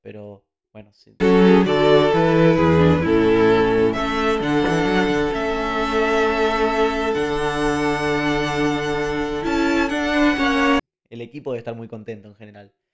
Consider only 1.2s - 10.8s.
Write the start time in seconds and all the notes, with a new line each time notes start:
1.20 F#3 C#4 F#4 A4
1.46 G#4
1.65 D3 F#4 A4 D5
2.13 E3 E4 B4
2.56 E2 G#4
2.78 D4
3.01 A2 C#4 E4 A4
3.93 A3 A4 E5
4.40 D3 D4 F#5
4.67 E3
4.84 F#3
5.08 D3
5.31 A3 C#4 E5
7.14 D3 D4 F#5
9.42 C#4 E4 A5
9.89 D4 F#5
10.13 B4
10.35 A#3 C#4 C#5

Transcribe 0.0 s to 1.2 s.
Pero bueno,